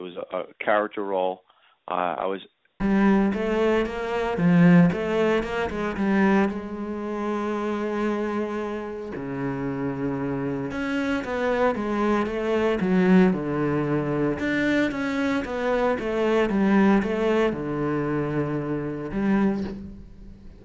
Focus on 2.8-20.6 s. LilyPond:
\new Staff \with { instrumentName = "cello" } { \time 4/4 \tempo 4 = 114 g4 a4 ais4 f4 | a4 ais8 gis8 g4 gis4~ | gis1 | cis2. cis'4 |
b4 gis4 a4 fis4 | d2 d'4 cis'4 | b4 a4 g4 a4 | d2. g4 | }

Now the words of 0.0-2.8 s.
It was a, a character role. Uh, I was